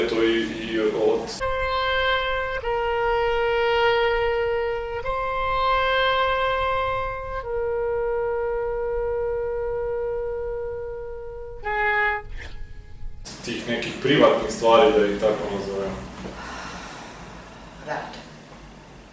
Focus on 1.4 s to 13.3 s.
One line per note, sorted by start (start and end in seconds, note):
1.40 2.60 C5
2.63 5.03 A#4
5.03 7.43 C5
7.43 11.63 A#4
11.63 12.23 G#4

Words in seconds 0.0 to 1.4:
eto i, i od